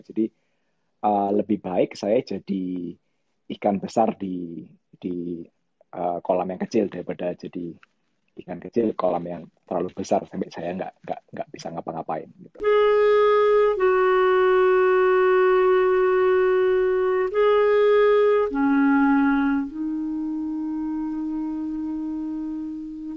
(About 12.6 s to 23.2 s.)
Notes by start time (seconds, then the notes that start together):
12.60 G#4
13.76 F#4
17.31 G#4
18.50 C#4
19.66 D#4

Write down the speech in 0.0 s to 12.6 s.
Jadi uh, lebih baik saya jadi ikan besar di di uh, kolam yang kecil daripada jadi ikan kecil kolam yang terlalu besar sampai saya nggak nggak nggak bisa ngapa-ngapain gitu.